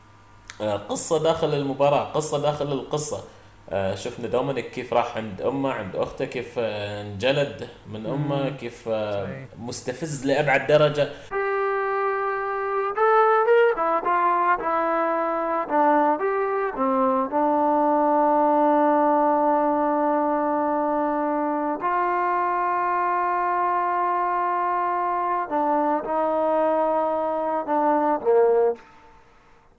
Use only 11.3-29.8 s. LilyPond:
\new Staff \with { instrumentName = "trombone" } { \time 4/4 \tempo 4 = 110 g'2. a'4 | ais'8 e'8 f'4 e'2 | d'4 g'4 c'4 d'4~ | d'1~ |
d'2.~ d'16 f'8.~ | f'1~ | f'2 d'4 dis'4~ | dis'2 d'4 ais4 | }